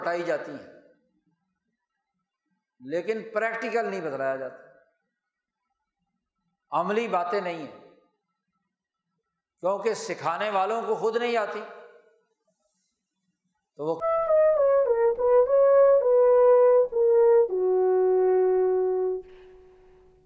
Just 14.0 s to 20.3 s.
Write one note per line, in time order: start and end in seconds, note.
14.00 14.28 E5
14.28 14.57 D#5
14.57 14.86 C#5
14.86 15.15 A#4
15.18 15.46 B4
15.46 16.01 C#5
16.01 16.88 B4
16.92 17.49 A#4
17.49 19.24 F#4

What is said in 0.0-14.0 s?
رٹائی جاتی ہیں، لیکن پریکٹیکل نہیں بتلایا جاتا۔ عملی باتیں نہیں ہیں، کیونکہ سکھانے والوں کو خود نہیں آتی۔ تو وہ